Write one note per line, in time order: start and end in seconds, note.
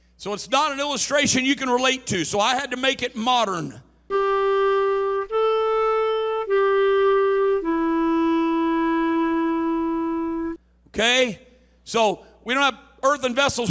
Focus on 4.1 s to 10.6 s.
4.10 5.27 G4
5.29 6.47 A4
6.47 7.61 G4
7.61 10.55 E4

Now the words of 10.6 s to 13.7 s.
Okay? So we don't have earthen vessels.